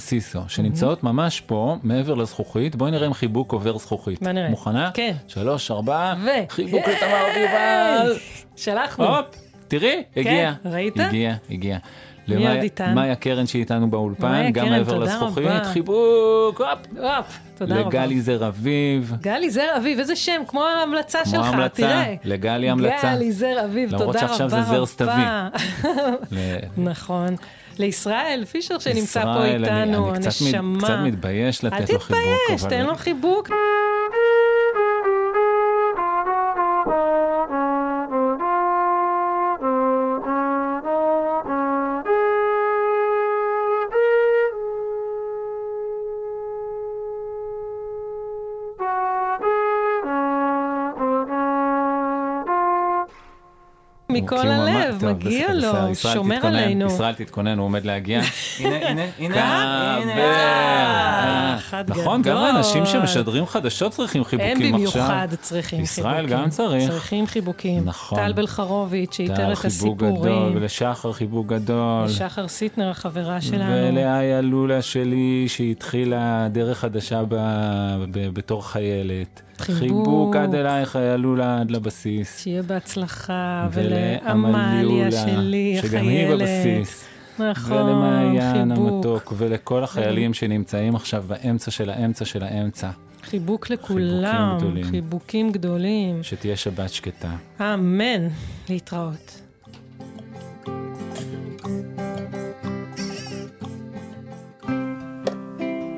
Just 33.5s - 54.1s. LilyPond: \new Staff \with { instrumentName = "trombone" } { \time 4/4 \tempo 4 = 98 gis'4 ais'4 gis'8 g'8 gis'4 | f'8 fis'8 f'8 dis'4 cis'4 c'8 | f'2 c'4 cis'4 | dis'4 cis'4 gis'2~ |
gis'4 ais'4 gis'2~ | gis'1~ | gis'4 fis'4 gis'4 cis'4~ | cis'8 c'8 cis'2 f'4 | }